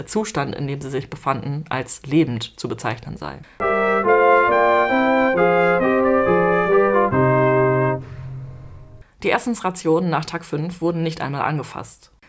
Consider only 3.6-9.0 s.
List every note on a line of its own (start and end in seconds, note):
3.60 4.03 G3
3.60 4.03 G4
3.60 4.04 A#4
3.60 4.04 E5
4.03 4.47 A3
4.03 4.88 F4
4.03 4.46 C5
4.03 4.51 F5
4.46 4.90 A#3
4.46 4.89 D5
4.46 5.36 G5
4.88 5.33 C4
4.88 5.33 E4
4.88 6.65 C5
5.33 5.77 F3
5.33 5.80 G#4
5.33 5.79 F5
5.79 6.23 C4
5.79 6.25 G4
5.79 6.02 D#5
6.04 7.11 D5
6.25 6.65 F3
6.25 6.69 G#4
6.65 7.10 G3
6.65 6.93 G4
6.65 7.12 B4
6.93 7.12 F4
7.10 7.99 C3
7.10 8.00 D#4
7.10 8.02 G4
7.10 7.99 C5